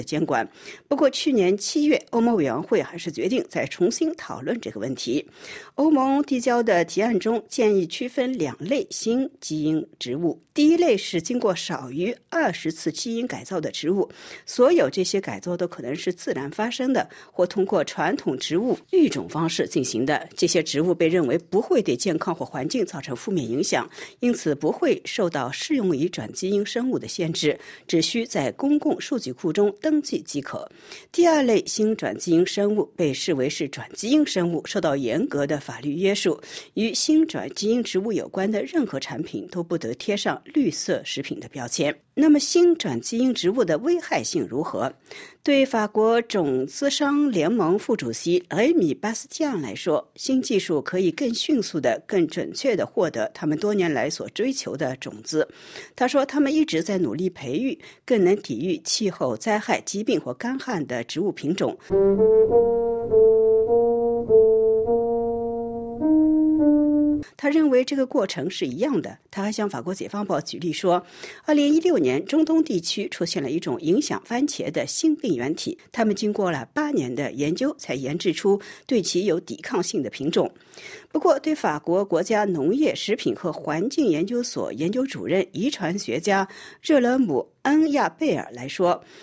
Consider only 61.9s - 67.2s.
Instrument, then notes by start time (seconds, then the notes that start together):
tuba
61.90 G3
62.17 A3
62.50 A#3
63.09 A3
63.66 A#3
64.27 A3
64.85 A#3
66.00 D#4
66.58 D4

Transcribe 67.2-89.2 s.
他认为这个过程是一样的。他还向法国《解放报》举例说，二零一六年中东地区出现了一种影响番茄的新病原体，他们经过了八年的。研究才研制出对其有抵抗性的品种。不过，对法国国家农业、食品和环境研究所研究主任、遗传学家热勒姆。恩亚贝尔来说，